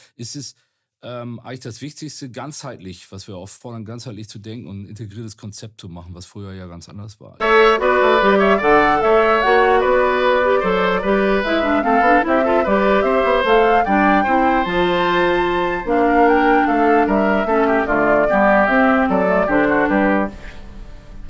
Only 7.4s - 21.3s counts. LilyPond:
<<
  \new Staff \with { instrumentName = "flute" } { \time 4/4 \tempo 4 = 149 e''4 d''4. e''8 fis''4 | e''4 fis''4 d''2~ | d''2 e''4 f''4 | e''4 d''4 e''4 f''4 |
g''2 a''2~ | a''4 f''4 g''4 f''4 | e''2 d''2 | e''4 d''4 c''4 b'4 | }
  \new Staff \with { instrumentName = "oboe" } { \time 4/4 cis''4 b'4. cis''8 d''4 | cis''2 b'2 | c''4 b'2 a'4 | g'8 a'8 b'4 c''2 |
d''4 c''2.~ | c''4. ais'4. a'4 | ais'4 a'8 g'8 f'4 g'4~ | g'4 a'4 g'8 fis'8 g'4 | }
  \new Staff \with { instrumentName = "clarinet" } { \time 4/4 a'4 fis'4 g'4 a'4~ | a'4 fis'2~ fis'8 g'8 | a'4 g'4 e'8 d'8 c'8 d'8 | e'8 f'8 g'2 a'4 |
d'4 e'4 f'2~ | f'4 d'2.~ | d'4 cis'4 a4 b4 | c'4. a8 d'2 | }
  \new Staff \with { instrumentName = "bassoon" } { \time 4/4 a4 b8 a8 g4 d4 | a4 ais4 b2 | fis4 g4 gis4 a8 b8 | c'4 g4 c'8 b8 a4 |
g4 c'4 f2~ | f4 ais2 a4 | g4 a4 d4 g4 | c'4 fis4 d4 g4 | }
>>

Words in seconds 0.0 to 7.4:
ist es ähm, eigentlich das Wichtigste, ganzheitlich, was wir oft fordern, ganzheitlich zu denken und ein integriertes Konzept zu machen, was früher ja ganz anders war.